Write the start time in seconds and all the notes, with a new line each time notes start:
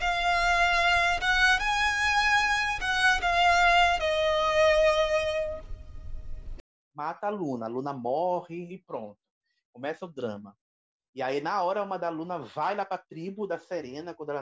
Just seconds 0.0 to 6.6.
0.00 F5
1.20 F#5
1.59 G#5
2.80 F#5
3.21 F5
3.99 D#5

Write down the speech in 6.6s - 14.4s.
Mata a Luna. A Luna morre e pronto. Começa o drama. E aí, na hora, uma da Luna vai lá pra tribo da Serena, quando ela